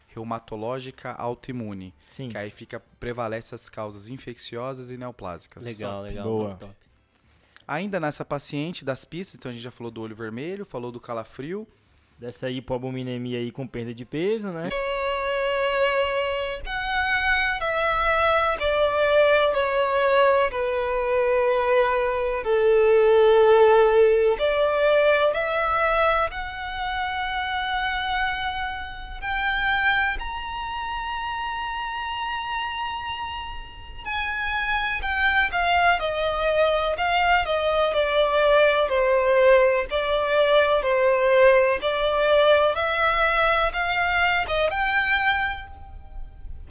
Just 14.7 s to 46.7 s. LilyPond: \new Staff \with { instrumentName = "violin" } { \time 4/4 \tempo 4 = 62 cis''2 fis''4 e''4 | d''4 cis''4 b'2 | a'2 d''4 e''4 | fis''2. g''4 |
ais''1 | gis''4 g''8 f''8 dis''4 f''8 dis''8 | d''4 c''4 d''4 c''4 | d''4 e''4 f''8. dis''16 g''4 | }